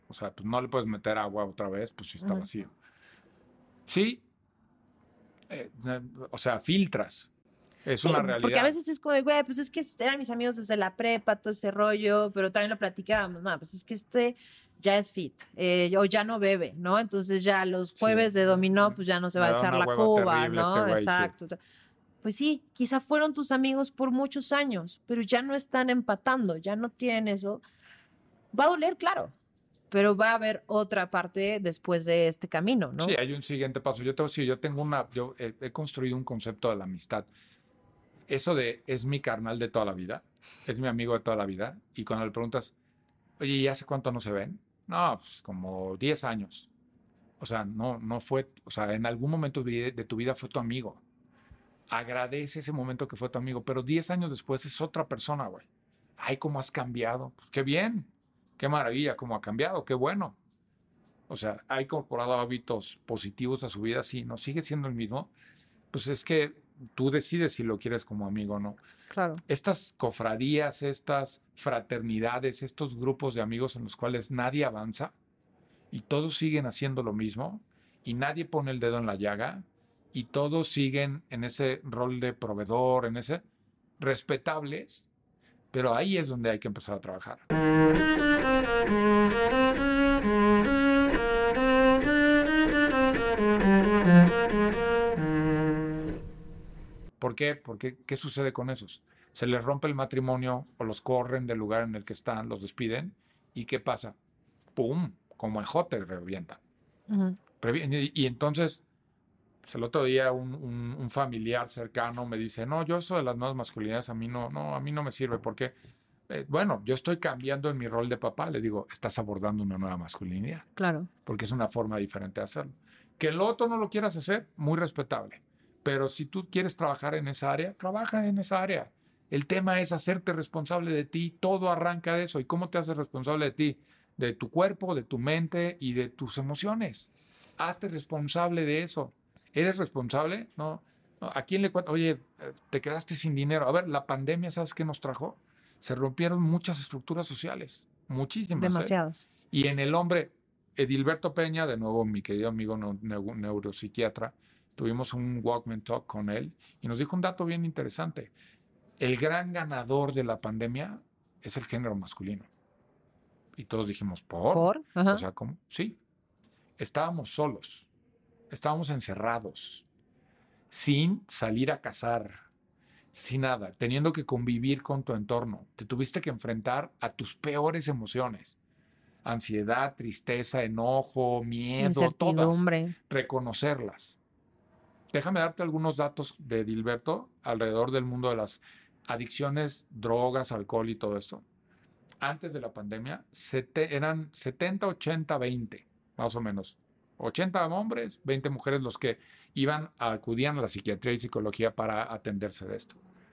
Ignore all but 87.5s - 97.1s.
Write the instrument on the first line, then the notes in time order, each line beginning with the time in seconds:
cello
87.50 D#3
87.97 D#4
88.18 D4
88.42 C4
88.64 A#3
88.88 G#3
89.31 A#3
89.50 C4
89.77 C#4
90.22 G#3
90.64 C#4
91.15 A#3
91.55 C4
92.04 D4
92.46 D#4
92.71 D4
92.91 C4
93.16 A#3
93.37 G#3
93.62 G3
93.84 G#3
94.05 F3
94.27 A#3
94.50 G#3
94.72 A#3
95.17 D#3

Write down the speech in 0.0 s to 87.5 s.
O sea, pues no le puedes meter agua otra vez, pues si está vacío. Sí. eh, eh, o sea, filtras. Es Sí, una realidad. Porque a veces es como de, güey, pues es que eran mis amigos desde la prepa, todo ese rollo, pero también lo platicábamos, no, pues es que este ya es fit, eh, o ya no bebe, ¿no? Entonces ya los jueves de dominó, pues ya no se va a echar la cuba, terrible ¿no? este güey, sí. Exacto. Pues sí, quizá fueron tus amigos por muchos años, pero ya no están empatando, ya no tienen eso. Va a doler, claro, pero va a haber otra parte después de este camino, ¿no? Sí, hay un siguiente paso. Yo te voy a decir, yo tengo una, yo he, he construido un concepto de la amistad. Eso de es mi carnal de toda la vida, es mi amigo de toda la vida. Y cuando le preguntas, oye, ¿y hace cuánto no se ven? No, pues como 10 años. O sea, no, no fue, o sea, en algún momento de tu vida fue tu amigo. Agradece ese momento que fue tu amigo, pero 10 años después es otra persona, güey. Ay, cómo has cambiado. Pues qué bien, qué maravilla, cómo ha cambiado, qué bueno. O sea, ha incorporado hábitos positivos a su vida, sí, no sigue siendo el mismo. Pues es que tú decides si lo quieres como amigo o no. Claro. Estas cofradías, estas fraternidades, estos grupos de amigos en los cuales nadie avanza y todos siguen haciendo lo mismo y nadie pone el dedo en la llaga y todos siguen en ese rol de proveedor, en ese respetables, pero ahí es donde hay que empezar a trabajar.